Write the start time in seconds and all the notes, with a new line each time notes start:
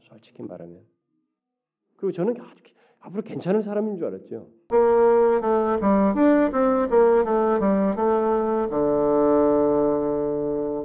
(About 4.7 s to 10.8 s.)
4.70 A#3
5.40 A3
5.81 G3
6.14 D4
6.51 C4
6.89 A#3
7.24 A3
7.59 G3
7.95 A3
8.70 D3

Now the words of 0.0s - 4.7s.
솔직히 말하면. 그리고 저는 아주 앞으로 괜찮은 사람인 줄 알았죠.